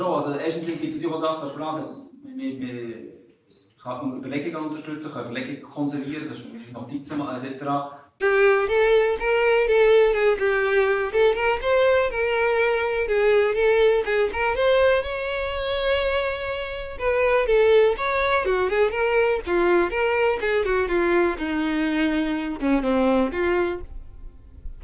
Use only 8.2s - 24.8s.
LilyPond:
\new Staff \with { instrumentName = "violin" } { \time 4/4 \tempo 4 = 123 g'4 a'4 ais'4 a'4 | gis'8 g'4. a'8 ais'8 c''4 | ais'2 gis'4 a'4 | gis'8 ais'8 c''4 cis''2~ |
cis''2 b'4 a'4 | cis''4 fis'8 gis'8 ais'4 f'4 | ais'4 gis'8 fis'8 f'4 dis'4~ | dis'4. cis'8 c'4 f'4 | }